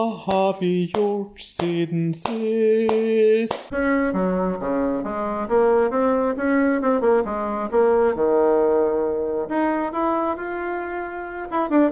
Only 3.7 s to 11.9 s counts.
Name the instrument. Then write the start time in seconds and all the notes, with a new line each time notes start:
bassoon
3.71 C#4
4.13 F#3
4.60 C#3
5.03 G#3
5.48 A#3
5.90 C4
6.37 C#4
6.81 C4
7.01 A#3
7.25 G#3
7.71 A#3
8.14 D#3
9.48 D#4
9.92 E4
10.36 F4
11.50 E4
11.69 D4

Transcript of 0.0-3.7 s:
har vi gjort siden sist?